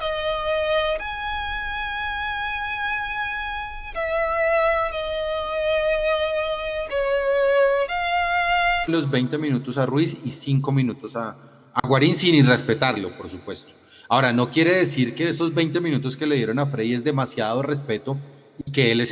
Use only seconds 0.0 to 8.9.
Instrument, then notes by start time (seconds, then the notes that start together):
violin
0.00 D#5
0.98 G#5
3.94 E5
4.91 D#5
6.90 C#5
7.88 F5